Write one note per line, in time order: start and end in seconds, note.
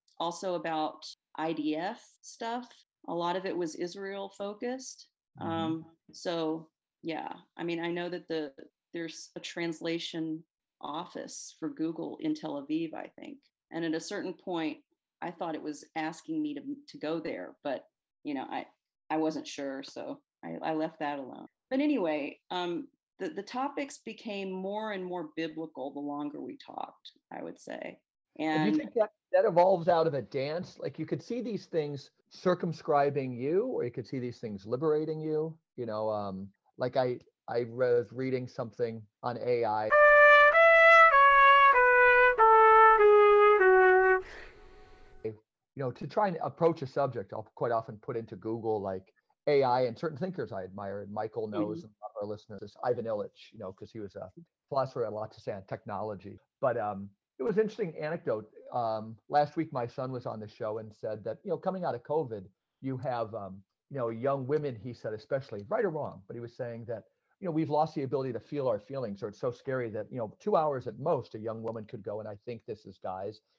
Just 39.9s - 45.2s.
39.90 40.52 D5
40.53 41.11 E5
41.11 41.73 C#5
41.73 42.35 B4
42.38 42.98 A4
42.98 43.59 G#4
43.59 44.21 F#4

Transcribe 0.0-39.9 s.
also about IDF stuff a lot of it was Israel focused. Mm-hmm. Um, so yeah, I mean, I know that the there's a translation office for Google in Tel Aviv, I think. And at a certain point, I thought it was asking me to, to go there, but you know, I I wasn't sure, so I, I left that alone. But anyway, um, the, the topics became more and more biblical the longer we talked, I would say. And, and you think that that evolves out of a dance? Like you could see these things circumscribing you, or you could see these things liberating you. You know, um, like I I was reading something on AI.